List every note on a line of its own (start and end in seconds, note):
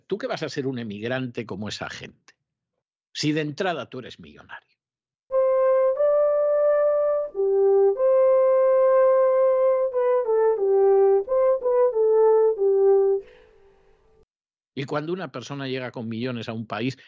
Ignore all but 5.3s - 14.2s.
5.30 5.96 C5
5.96 7.28 D5
7.34 7.96 G4
7.96 9.92 C5
9.92 10.25 B4
10.25 10.57 A4
10.57 11.23 G4
11.27 11.60 C5
11.61 11.92 B4
11.92 12.56 A4
12.56 13.22 G4